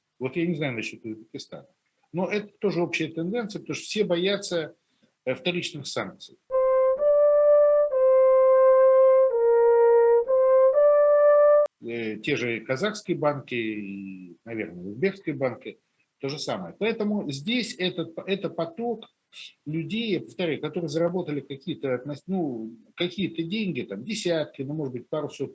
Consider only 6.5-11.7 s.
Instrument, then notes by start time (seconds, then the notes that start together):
horn
6.50 C5
6.98 D5
7.91 C5
9.30 A#4
10.27 C5
10.74 D5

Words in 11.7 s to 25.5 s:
Те же казахские банки и, наверное, узбекские банки, то же самое. Поэтому здесь этот, это поток людей, повторяю, которые заработали какие-то ну, какие деньги, там, десятки, ну, может быть, пару сот